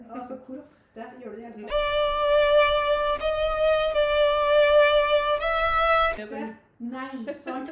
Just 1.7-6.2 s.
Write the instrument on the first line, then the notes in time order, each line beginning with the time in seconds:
violin
1.70 D5
3.20 D#5
3.94 D5
5.39 E5